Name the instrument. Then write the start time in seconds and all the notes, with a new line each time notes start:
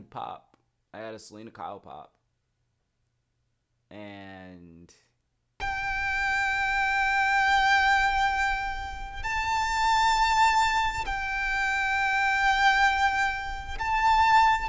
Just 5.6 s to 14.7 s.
violin
5.60 G5
9.23 A5
11.05 G5
13.78 A5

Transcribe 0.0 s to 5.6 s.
pop. I got a Selina Kyle pop. And